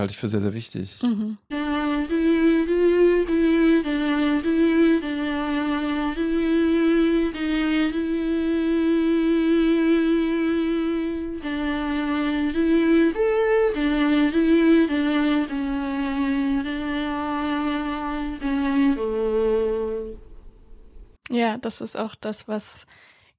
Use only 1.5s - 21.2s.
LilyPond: \new Staff \with { instrumentName = "viola" } { \time 4/4 \tempo 4 = 103 d'4 e'4 f'4 e'4 | d'4 e'4 d'2 | e'2 dis'4 e'4~ | e'1~ |
e'4 d'2 e'4 | a'4 d'4 e'4 d'4 | cis'2 d'2~ | d'4 cis'4 a2 | }